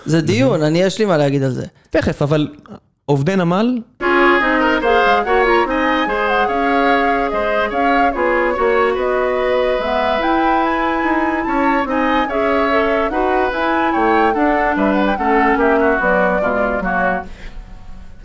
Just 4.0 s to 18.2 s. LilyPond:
<<
  \new Staff \with { instrumentName = "flute" } { \time 4/4 \tempo 4 = 145 cis''4 dis''4 f''4 fis''8 ais''8 | gis''4. fis''8 f''2 | dis''4 f''4 cis''2 | dis''2 e''4 g''4 |
gis''2 a''4 gis''4 | e''2 fis''4 gis''4 | g''4 fis''4 e''8 fis''16 g''16 fis''4 | e''4 d''2 cis''4 | }
  \new Staff \with { instrumentName = "oboe" } { \time 4/4 gis'4. ais'8 c''4 cis''4 | dis''4 c''4 cis''2 | c''4 cis''4 gis'4 cis''4 | b'1~ |
b'2 cis''4 dis''4 | cis''2 b'2 | cis''4 a'4 b'4 a'4 | g'8 fis'4. f'4 fis'4 | }
  \new Staff \with { instrumentName = "clarinet" } { \time 4/4 f'4 dis'4 gis'4 fis'8 f'8 | dis'4 gis'2.~ | gis'2 f'4 fis'4~ | fis'2 b4 e'4~ |
e'2. dis'4 | gis'4 a'4 fis'4 e'4~ | e'4 d'2 cis'4~ | cis'4 fis4 gis4 ais4 | }
  \new Staff \with { instrumentName = "bassoon" } { \time 4/4 cis'4 c'4 ais8 gis8 ais4 | c'4 gis4 cis'2 | gis4 cis'4 b4 ais4 | b2 gis4 e'4~ |
e'4 dis'4 cis'4 c'4 | cis'2 dis'4 e'4 | a4 d'4 g4 a4 | ais4 b4 b,4 fis4 | }
>>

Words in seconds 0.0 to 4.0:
זה דיון, אני יש לי מה להגיד על זה. תכף, אבל עובדי נמל,